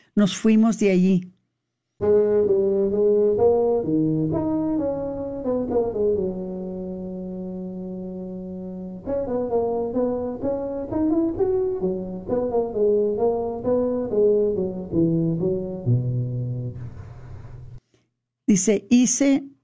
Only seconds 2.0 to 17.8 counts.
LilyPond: \new Staff \with { instrumentName = "tuba" } { \time 4/4 \tempo 4 = 130 gis4 g4 gis4 ais4 | dis4 dis'4 cis'4. b8 | ais8 gis8 fis2.~ | fis2.~ fis16 cis'8 b16~ |
b16 ais4 b4 cis'4 dis'8 e'16~ | e'16 fis'4 fis4 b8 ais8 gis8.~ | gis16 ais4 b4 gis4 fis8. | e4 fis4 b,2 | }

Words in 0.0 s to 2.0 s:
nos fuimos de allí.